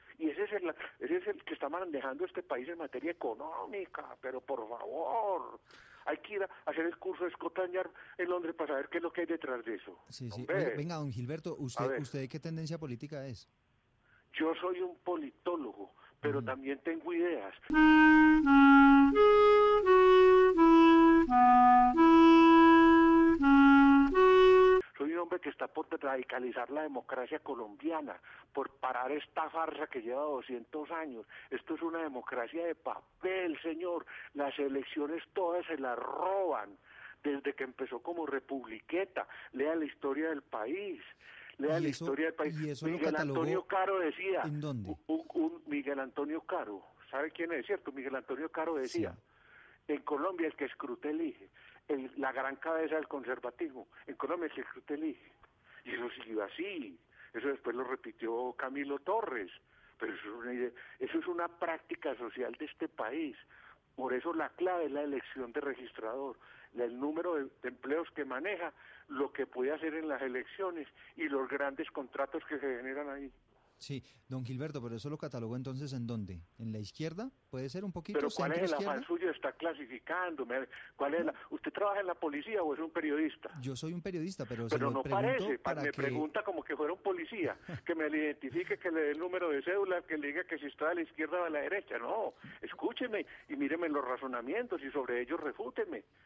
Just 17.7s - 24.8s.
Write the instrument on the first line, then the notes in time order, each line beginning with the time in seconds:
clarinet
17.70 D#4
18.41 C#4
19.12 G#4
19.82 F#4
20.53 E4
21.26 B3
21.94 E4
23.38 C#4
24.11 F#4